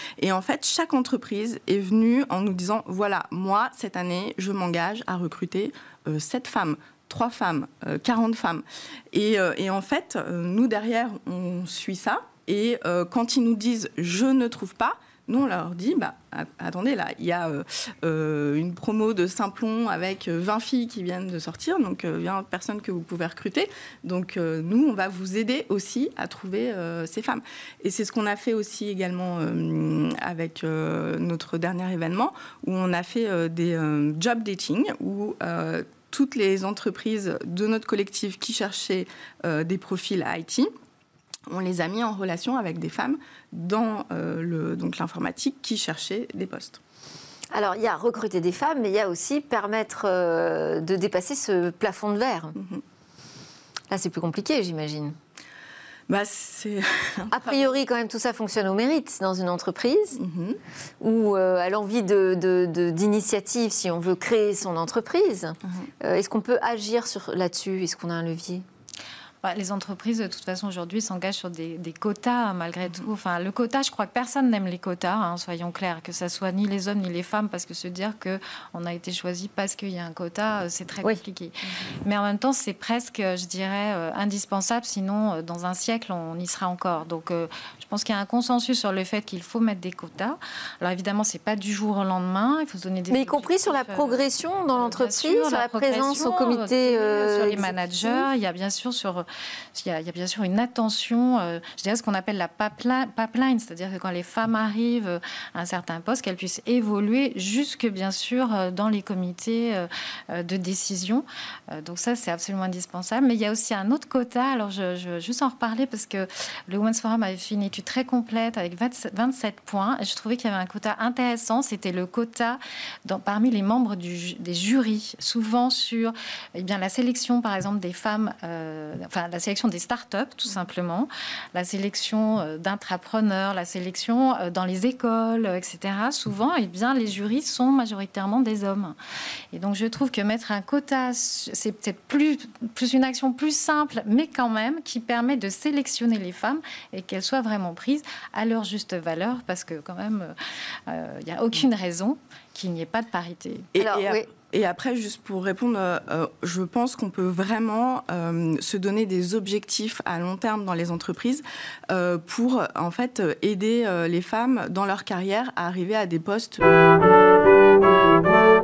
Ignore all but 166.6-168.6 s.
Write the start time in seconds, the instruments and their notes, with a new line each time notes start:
166.60 tuba E3, trombone E4, horn G4, trumpet B4
166.99 tuba F#3, trombone D4, trumpet A4, horn A4
167.43 tuba G3, horn G4, trumpet B4
167.80 tuba F#3, trombone E4, trumpet C#5
168.03 tuba E3
168.23 tuba F#3, trombone A3, horn A4, trumpet D5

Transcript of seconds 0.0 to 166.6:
Et en fait, chaque entreprise est venue en nous disant, voilà, moi, cette année, je m'engage à recruter 7 euh, femmes. 3 femmes, 40 femmes. Et, et en fait, nous, derrière, on suit ça. Et quand ils nous disent je ne trouve pas, nous, on leur dit, bah, attendez, là, il y a euh, euh, une promo de Simplon avec 20 euh, filles qui viennent de sortir, donc 20 personnes que vous pouvez recruter. Donc, nous, on va vous aider aussi à trouver ces femmes. Et c'est ce qu'on a fait aussi également avec notre dernier événement, où on a fait des job dating, où toutes les entreprises de notre collectif qui cherchaient des profils IT on les a mis en relation avec des femmes dans euh, donc l'informatique qui cherchaient des postes. Alors, il y a recruter des femmes, mais il y a aussi permettre euh, de dépasser ce plafond de verre. Mhm. Là, c'est plus compliqué, j'imagine. Bah, a priori, quand même, tout ça fonctionne au mérite dans une entreprise mhm. ou euh, à l'envie d'initiative si on veut créer son entreprise. Mhm. Est-ce qu'on peut agir là-dessus? Est-ce qu'on a un levier? Les entreprises, de toute façon, aujourd'hui, s'engagent sur des, quotas, malgré tout. Enfin, le quota, je crois que personne n'aime les quotas, hein, soyons clairs, que ce soit ni les hommes ni les femmes, parce que se dire qu'on a été choisi parce qu'il y a un quota, euh, c'est très compliqué. Mais en même temps, c'est presque, je dirais, euh, indispensable, sinon, euh, dans un siècle, on y sera encore. Donc, pense qu'il y a un consensus sur le fait qu'il faut mettre des quotas. Alors, évidemment, c'est pas du jour au lendemain, il faut se donner des. Mais y compris sur la progression dans l'entreprise, sur la, présence au comité. sur les managers, il y a bien sûr sur il y a, bien sûr une attention, euh, je dirais ce qu'on appelle la pipeline, c'est-à-dire que quand les femmes arrivent à un certain poste, qu'elles puissent évoluer jusque bien sûr euh, dans les comités euh, de décision. donc ça, c'est absolument indispensable. Mais il y a aussi un autre quota. Alors je, je veux juste en reparler parce que le Women's Forum avait fait une étude très complète avec 27 points. Je trouvais qu'il y avait un quota intéressant. C'était le quota parmi les membres des jurys, souvent sur eh bien, la sélection, par exemple, des femmes, enfin la sélection des startups, tout simplement, la sélection euh, d'intrapreneurs, la sélection euh, dans les écoles, euh, etc. Souvent, eh bien, les jurys sont majoritairement des hommes. Et donc, je trouve que mettre un quota, c'est peut-être plus une action plus simple, mais quand même qui permet de sélectionner les femmes et qu'elles soient vraiment prises à leur juste valeur, parce que quand même, il n'y a aucune raison qu'il n'y ait pas de parité. Alors, oui. Et après, juste pour répondre, euh, je pense qu'on peut vraiment euh, se donner des objectifs à long terme dans les entreprises euh, pour en fait aider les femmes dans leur carrière à arriver à des postes